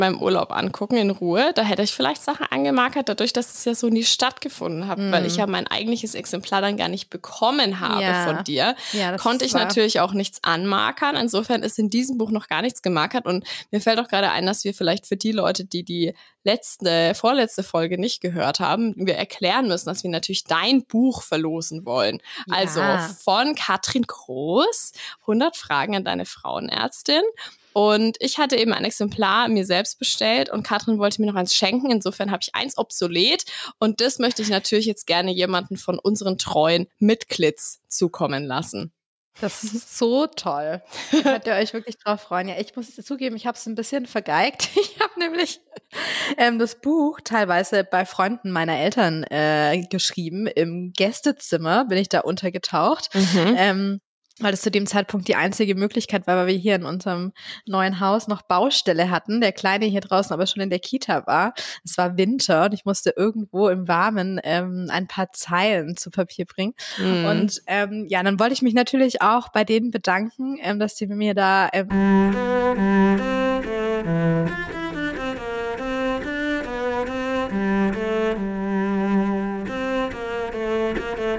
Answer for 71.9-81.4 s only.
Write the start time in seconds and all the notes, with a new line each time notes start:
71.90 G3
72.33 B3
72.76 G3
73.18 C4
73.65 A3
74.04 E3
74.48 F4
74.72 E4
74.93 D4
75.16 C4
75.36 A#3
75.78 C4
76.23 D4
76.64 B3
77.07 C4
77.50 G3
77.94 A3
78.36 G3
79.68 C4
80.12 A#3
80.52 A3
80.98 A#3
81.17 A3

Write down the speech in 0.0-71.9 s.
meinem Urlaub angucken, in Ruhe. Da hätte ich vielleicht Sachen angemarkert, dadurch, dass es ja so nie stattgefunden hat, mm. weil ich ja mein eigentliches Exemplar dann gar nicht bekommen habe ja. von dir. Ja, konnte ich wahr. natürlich auch nichts anmarkern. Insofern ist in diesem Buch noch gar nichts gemarkert. Und mir fällt auch gerade ein, dass wir vielleicht für die Leute, die die letzte, vorletzte Folge nicht gehört haben, wir erklären müssen, dass wir natürlich dein Buch verlosen wollen. Ja. Also von Katrin Groß, 100 Fragen an deine Frauenärztin. Und ich hatte eben ein Exemplar mir selbst bestellt und Katrin wollte mir noch eins schenken. Insofern habe ich eins obsolet und das möchte ich natürlich jetzt gerne jemanden von unseren treuen Mitglieds zukommen lassen. Das ist so toll. Könnt ihr euch wirklich drauf freuen. Ja, ich muss es zugeben, ich habe es ein bisschen vergeigt. Ich habe nämlich ähm, das Buch teilweise bei Freunden meiner Eltern äh, geschrieben. Im Gästezimmer bin ich da untergetaucht. Mhm. Ähm, weil es zu dem Zeitpunkt die einzige Möglichkeit war, weil wir hier in unserem neuen Haus noch Baustelle hatten, der Kleine hier draußen aber schon in der Kita war. Es war Winter und ich musste irgendwo im Warmen ähm, ein paar Zeilen zu Papier bringen. Mhm. Und ähm, ja, dann wollte ich mich natürlich auch bei denen bedanken, ähm, dass sie mir da ähm,